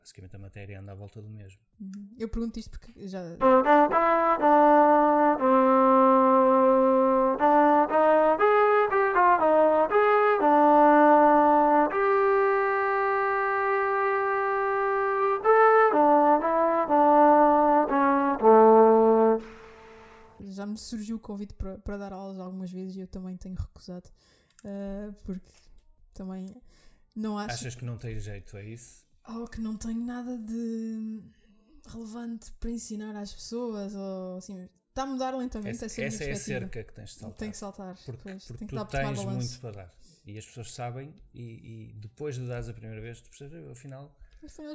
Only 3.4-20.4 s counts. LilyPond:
\new Staff \with { instrumentName = "trombone" } { \time 4/4 \tempo 4 = 120 c'8 d'8 e'4 d'2 | c'1 | d'4 dis'4 gis'4 g'8 f'8 | dis'4 gis'4 d'2~ |
d'4 g'2.~ | g'1 | a'4 d'4 e'4 d'4~ | d'4 cis'4 a2 | }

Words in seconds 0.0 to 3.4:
basicamente a matéria anda à volta do mesmo. Uhum. Eu pergunto isto porque já,